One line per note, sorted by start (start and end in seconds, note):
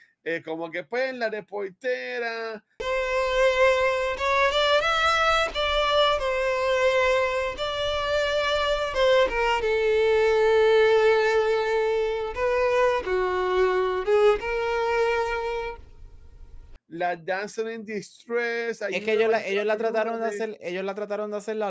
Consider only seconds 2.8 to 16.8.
2.80 4.16 C5
4.17 4.51 C#5
4.51 4.81 D5
4.81 5.49 E5
5.54 6.18 D5
6.18 7.55 C5
7.57 8.94 D5
8.94 9.28 C5
9.29 9.61 A#4
9.61 12.34 A4
12.35 13.03 B4
13.05 14.05 F#4
14.05 14.39 G#4
14.39 15.76 A#4